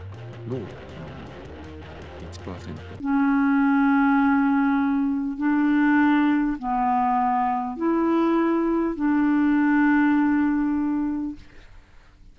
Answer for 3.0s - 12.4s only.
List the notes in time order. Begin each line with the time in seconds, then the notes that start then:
3.00 C#4
5.37 D4
6.58 B3
7.76 E4
8.95 D4